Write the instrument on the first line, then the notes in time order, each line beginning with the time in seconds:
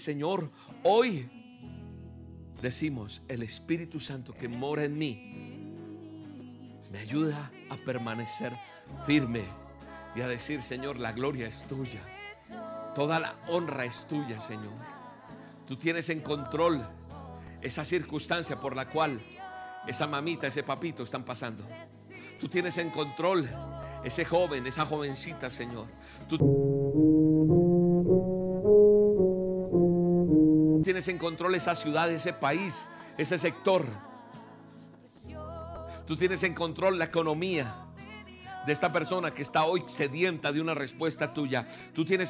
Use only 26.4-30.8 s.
tuba
26.40 C#3
26.93 D#3
27.49 F3
28.07 F#3
28.63 G#3
29.16 F#3
29.72 F3
30.27 D#3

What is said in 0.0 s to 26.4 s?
Señor, hoy decimos, el Espíritu Santo que mora en mí, me ayuda a permanecer firme y a decir, Señor, la gloria es tuya. Toda la honra es tuya, Señor. Tú tienes en control esa circunstancia por la cual esa mamita, ese papito están pasando. Tú tienes en control ese joven, esa jovencita, Señor. Tú